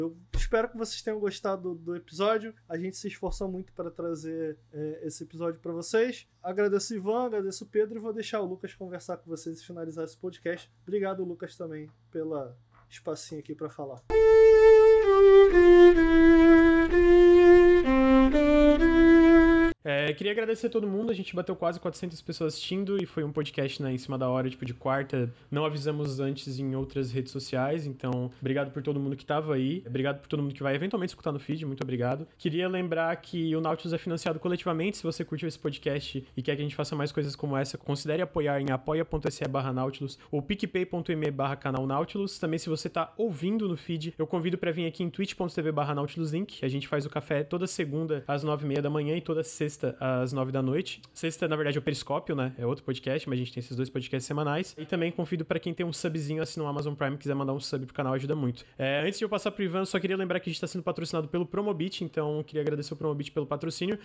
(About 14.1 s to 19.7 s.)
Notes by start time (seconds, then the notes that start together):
14.10 A4
15.03 G4
15.51 F4
15.95 E4
16.91 F4
17.84 C4
18.32 D4
18.79 E4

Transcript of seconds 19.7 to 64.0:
É, queria agradecer a todo mundo, a gente bateu quase 400 pessoas assistindo e foi um podcast né, em cima da hora, tipo de quarta. Não avisamos antes em outras redes sociais, então obrigado por todo mundo que estava aí, obrigado por todo mundo que vai eventualmente escutar no feed, muito obrigado. Queria lembrar que o Nautilus é financiado coletivamente, se você curtiu esse podcast e quer que a gente faça mais coisas como essa, considere apoiar em apoia.se barra Nautilus ou picpay.me barra canal Nautilus. Também se você está ouvindo no feed, eu convido para vir aqui em twitch.tv barra Nautilus Link, a gente faz o café toda segunda às nove e meia da manhã e toda sexta sexta às nove da noite. Sexta, na verdade, é o Periscópio, né? É outro podcast, mas a gente tem esses dois podcasts semanais. E também convido para quem tem um subzinho assim no Amazon Prime, quiser mandar um sub pro canal, ajuda muito. É, antes de eu passar pro Ivan, só queria lembrar que a gente está sendo patrocinado pelo Promobit, então queria agradecer o Promobit pelo patrocínio.